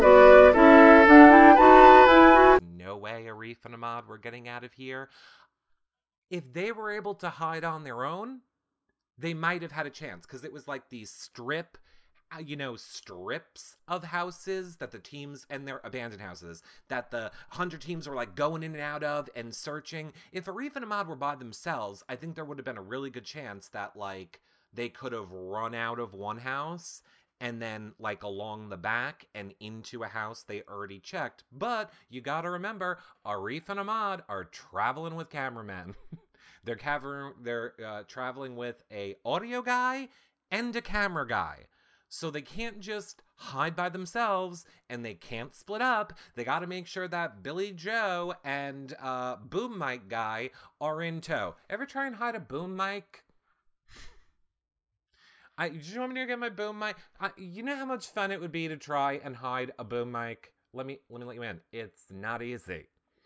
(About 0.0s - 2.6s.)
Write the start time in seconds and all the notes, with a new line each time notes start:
0.00 B3 F#4 B4 D5
0.53 C#4 E4 A4 E5
1.06 D4 F#5
1.29 E4 G5
1.54 D#4 F#4 B4 A5
2.06 E4 G#5
2.32 F#4